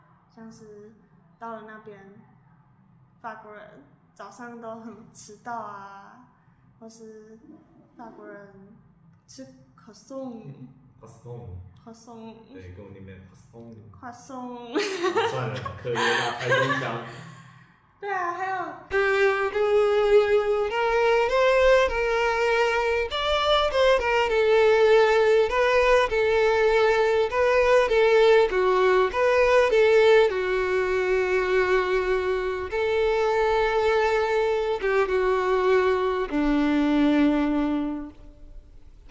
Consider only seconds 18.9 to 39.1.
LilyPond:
\new Staff \with { instrumentName = "violin" } { \time 4/4 \tempo 4 = 100 g'4 gis'2 ais'4 | c''4 ais'2 d''4 | c''8 ais'8 a'2 b'4 | a'2 b'4 a'4 |
fis'4 b'4 a'4 fis'4~ | fis'2. a'4~ | a'2~ a'8 g'8 fis'4~ | fis'4 d'2. | }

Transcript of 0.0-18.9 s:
像是到了那边，法国人早上都很迟到啊，或是法国人 吃可颂 o n 可颂，对，跟我那边 o n 快送。算了，可以啦，台中腔。对啊，还有